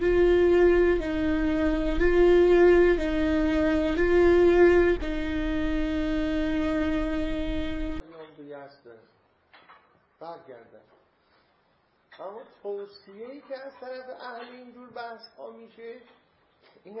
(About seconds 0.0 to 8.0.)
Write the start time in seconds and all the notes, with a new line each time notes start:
0.00 F4
1.00 D#4
1.99 F4
2.98 D#4
3.96 F4
5.01 D#4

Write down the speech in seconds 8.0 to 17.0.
بیان به یست برگردن اما توصیه که از طرف اهل اینجور بحث ها میشه این